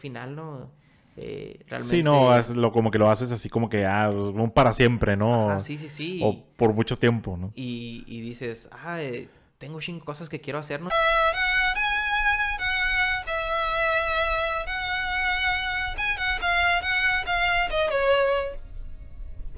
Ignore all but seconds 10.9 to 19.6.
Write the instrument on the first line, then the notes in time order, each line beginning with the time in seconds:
violin
10.90 E5
11.33 F#5
11.75 G#5
12.58 F#5
13.26 E5
14.66 F#5
15.97 G#5
16.17 F#5
16.41 F5
16.81 F#5
17.26 F5
17.70 D#5
17.90 C#5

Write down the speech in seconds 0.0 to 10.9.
final, ¿no? Eh, realmente... Sí, no, lo, como que lo haces así como que, ah, un para siempre, ¿no? Ah, sí, sí, sí. O por mucho tiempo, ¿no? Y, y dices, ah, eh, tengo cinco cosas que quiero hacer, ¿no?